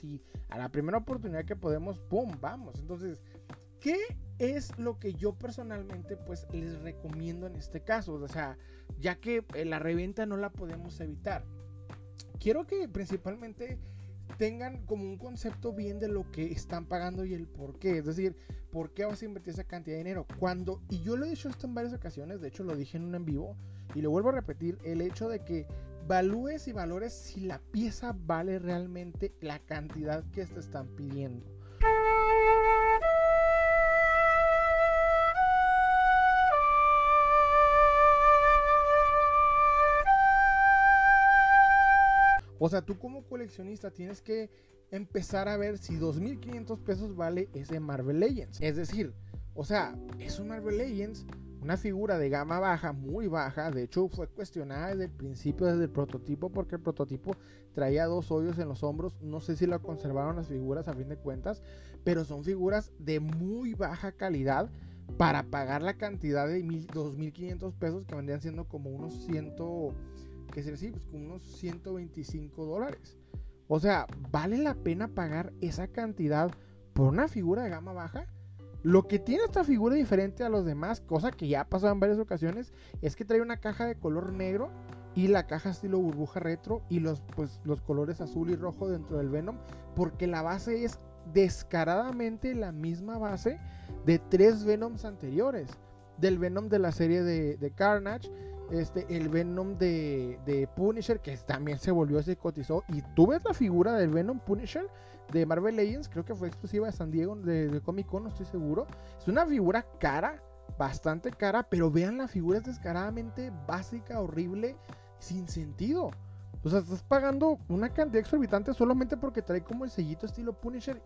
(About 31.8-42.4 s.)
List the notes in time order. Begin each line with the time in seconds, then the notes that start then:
31.82 A4
33.01 E5
35.34 F#5
36.51 D5
40.04 G5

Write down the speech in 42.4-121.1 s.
O sea, tú como coleccionista tienes que empezar a ver si 2.500 pesos vale ese Marvel Legends. Es decir, o sea, es un Marvel Legends, una figura de gama baja, muy baja. De hecho, fue cuestionada desde el principio, desde el prototipo, porque el prototipo traía dos hoyos en los hombros. No sé si lo conservaron las figuras a fin de cuentas, pero son figuras de muy baja calidad para pagar la cantidad de 2.500 pesos que vendrían siendo como unos 100, que decir, pues como unos 125 dólares. O sea, ¿vale la pena pagar esa cantidad por una figura de gama baja? Lo que tiene esta figura diferente a los demás, cosa que ya ha pasado en varias ocasiones, es que trae una caja de color negro y la caja estilo burbuja retro y los, pues, los colores azul y rojo dentro del Venom, porque la base es descaradamente la misma base de tres Venoms anteriores. Del Venom de la serie de Carnage, este, el Venom de, Punisher, que también se volvió, se cotizó. Y tú ves la figura del Venom Punisher de Marvel Legends, creo que fue exclusiva de San Diego, de, Comic Con, no estoy seguro. Es una figura cara, bastante cara, pero vean la figura es descaradamente básica, horrible, sin sentido. O sea, estás pagando una cantidad exorbitante solamente porque trae como el sellito estilo Punisher